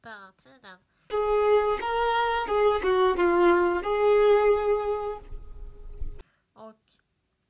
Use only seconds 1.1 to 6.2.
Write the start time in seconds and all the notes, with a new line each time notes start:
1.10 G#4
1.81 A#4
2.47 G#4
2.83 F#4
3.16 F4
3.83 G#4